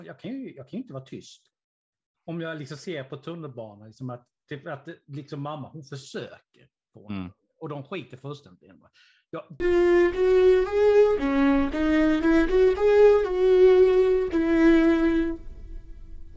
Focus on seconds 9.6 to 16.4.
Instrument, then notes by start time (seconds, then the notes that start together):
viola
9.60 F4
10.14 F#4
10.65 G#4
11.18 C#4
11.72 D#4
12.22 E4
12.48 F#4
12.76 G#4
13.24 F#4
14.31 E4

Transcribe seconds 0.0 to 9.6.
jag, kan ju, jag kan ju inte vara tyst. Om jag liksom ser på tunnelbanan, liksom att, typ, att liksom, mamma, hon försöker. På Mm. Och de skiter fullständigt i henne. Jag,